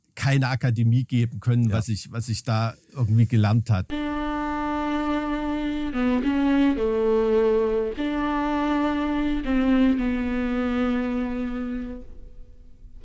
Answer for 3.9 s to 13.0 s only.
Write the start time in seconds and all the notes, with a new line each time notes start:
3.90 D4
5.93 B3
6.23 C#4
6.76 A3
7.97 D4
9.44 C4
9.97 B3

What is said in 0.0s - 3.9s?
keine Akademie geben können, ja. was ich, was ich da irgendwie gelernt hat.